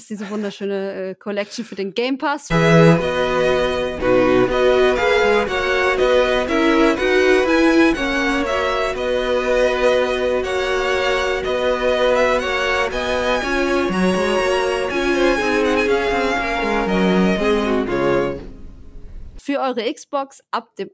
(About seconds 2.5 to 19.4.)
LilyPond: <<
  \new Staff \with { instrumentName = "violin" } { \time 4/4 \tempo 4 = 121 e''4 dis''2 b'4 | dis''4 f''4 fis''4 dis''4 | e''4 fis''4 gis''4 fis''4 | e''4 dis''2. |
fis''2 dis''4. e''8 | fis''4 gis''2 ais''4~ | ais''4 gis''4. fis''16 gis''16 f''4~ | f''4 dis''2 cis''4 | }
  \new Staff \with { instrumentName = "violin" } { \time 4/4 b'2. fis'4 | b'2 cis''4 b'4 | ais'4 b'2 cis''4~ | cis''4 b'2. |
cis''2 b'2 | cis''4 dis''4 cis''2~ | cis''4. c''8 gis'2 | ais'2 gis'8 fis'8 f'4 | }
  \new Staff \with { instrumentName = "viola" } { \time 4/4 gis'4 fis'2 dis'4 | fis'4 gis'4 fis'2 | e'4 fis'4 e'4 cis'4 | fis'1~ |
fis'1~ | fis'2 f'4 fis'4~ | fis'4 f'4 dis'4 cis'4~ | cis'2 c'4 gis4 | }
  \new Staff \with { instrumentName = "cello" } { \time 4/4 e4 b2 b,4 | b4 ais8 gis8 ais4 b4 | cis'4 dis'4 e'4 ais4~ | ais4 b2. |
ais2 b2 | ais4 b4 cis'4 fis8 gis8 | ais4 cis'4 c'4 cis'8 c'8 | ais8 gis8 fis4 gis4 cis4 | }
>>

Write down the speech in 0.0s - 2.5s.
es diese wunderschöne äh, Collection für den Game Pass